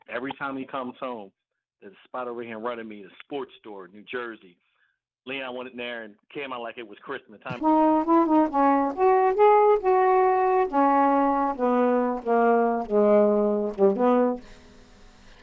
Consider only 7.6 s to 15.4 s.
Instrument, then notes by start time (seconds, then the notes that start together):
saxophone
7.60 D#4
8.04 E4
8.25 D#4
8.49 C#4
8.94 F#4
9.34 G#4
9.79 F#4
10.67 C#4
11.55 B3
12.23 A#3
12.86 G#3
13.74 G3
13.96 B3